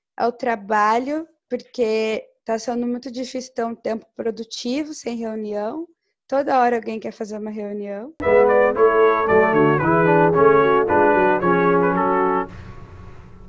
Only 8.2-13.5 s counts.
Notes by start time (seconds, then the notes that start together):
8.20 G#3 B3 B4 E5
8.48 D5
8.75 A3 E4 A4 C#5
9.25 F#3 A3 D5
9.52 D3 F#4 C#5
9.78 E3 E4 G#4 B4
10.05 D4
10.33 A3 C#4 C#5
10.62 F#4
10.85 G#3 D4 F4 B4
11.14 F#3 F#4
11.40 F3 C#4 G#4 C#5
11.81 B4
11.93 F#3 F#4 A4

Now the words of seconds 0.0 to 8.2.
é o trabalho porque está sendo muito difícil ter um tempo produtivo sem reunião. Toda hora alguém quer fazer uma reunião.